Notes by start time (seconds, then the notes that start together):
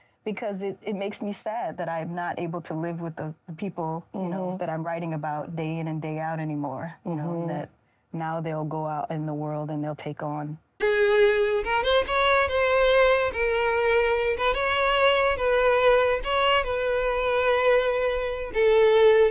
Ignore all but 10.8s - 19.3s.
10.80 G#4
11.64 A#4
11.83 C5
12.07 C#5
12.48 C5
13.32 A#4
14.37 B4
14.53 C#5
15.36 B4
16.23 C#5
16.64 B4
18.53 A4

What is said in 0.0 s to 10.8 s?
because it, it makes me sad that I'm not able to live with the, the people, you know, mm-hmm. that I'm writing about day in and day out anymore. You know, mm-hmm. that now they'll go out in the world and they'll take on